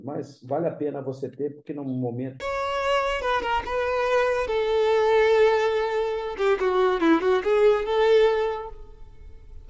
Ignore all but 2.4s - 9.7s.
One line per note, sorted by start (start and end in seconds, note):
2.40 3.21 C#5
3.21 3.41 B4
3.41 3.62 A#4
3.65 4.47 B4
4.47 6.36 A4
6.37 6.58 G4
6.59 7.00 F#4
7.00 7.21 E4
7.21 7.42 F#4
7.43 7.85 G#4
7.85 8.69 A4